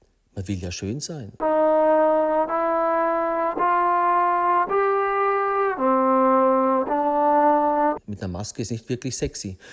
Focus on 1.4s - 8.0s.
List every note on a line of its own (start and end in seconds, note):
1.40 2.48 D#4
2.48 3.57 E4
3.58 4.67 F4
4.69 5.77 G4
5.77 6.86 C4
6.87 7.96 D4